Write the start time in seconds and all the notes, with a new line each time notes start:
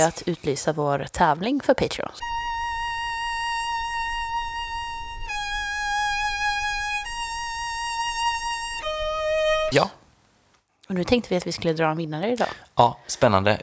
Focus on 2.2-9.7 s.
2.20 A#5
5.28 G#5
7.04 A#5
8.82 D#5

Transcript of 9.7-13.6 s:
Ja, Och nu tänkte vi att vi skulle dra en vinnare idag. ja spännande.